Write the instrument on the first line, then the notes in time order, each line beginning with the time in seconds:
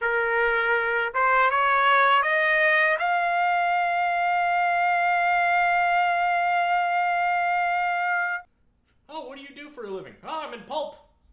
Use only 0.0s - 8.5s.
trumpet
0.01 A#4
1.14 C5
1.50 C#5
2.22 D#5
2.99 F5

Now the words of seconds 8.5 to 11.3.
oh, what do you do for a living? Oh, I'm in pulp.